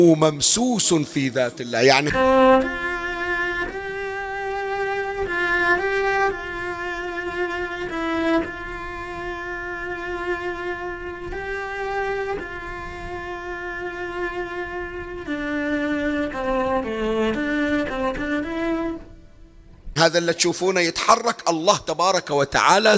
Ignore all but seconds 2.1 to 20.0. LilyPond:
\new Staff \with { instrumentName = "cello" } { \time 4/4 \tempo 4 = 114 c'4 f'2 g'4~ | g'2 f'4 g'4 | f'2. e'4 | f'1~ |
f'4. g'2 f'8~ | f'1~ | f'4 d'2 c'4 | a4 d'4 c'8 d'8 e'4 | }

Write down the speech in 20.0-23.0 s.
هذا اللي تشوفونه يتحرك الله تبارك وتعالى